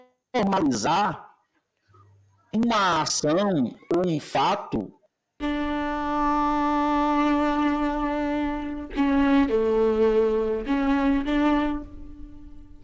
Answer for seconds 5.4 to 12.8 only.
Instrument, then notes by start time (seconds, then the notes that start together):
viola
5.40 D4
8.96 C#4
9.49 A3
10.66 C#4
11.25 D4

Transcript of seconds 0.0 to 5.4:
normalizar uma ação ou um fato